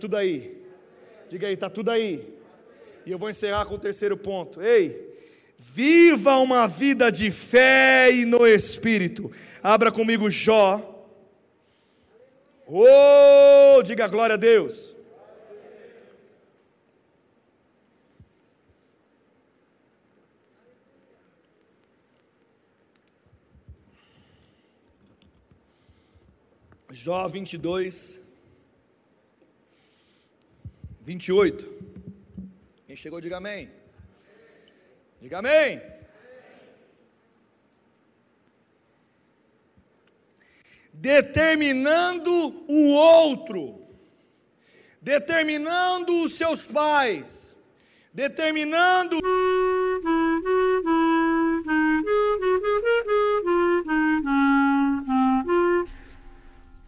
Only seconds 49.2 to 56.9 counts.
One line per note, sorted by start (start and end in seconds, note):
49.20 50.01 F#4
50.02 50.42 E4
50.42 50.82 F#4
50.82 51.62 E4
51.64 52.03 D#4
52.03 52.38 G#4
52.38 52.58 F#4
52.60 52.80 G#4
52.82 53.02 A#4
53.05 53.42 G#4
53.42 53.82 F4
53.84 54.21 D#4
54.21 55.02 C#4
55.05 55.44 C4
55.44 55.84 F4